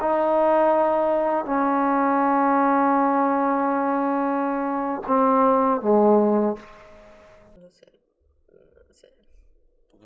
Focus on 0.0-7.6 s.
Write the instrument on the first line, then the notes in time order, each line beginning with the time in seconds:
trombone
0.00 D#4
1.45 C#4
5.07 C4
5.81 G#3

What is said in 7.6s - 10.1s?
lo sé. No lo sé. Porque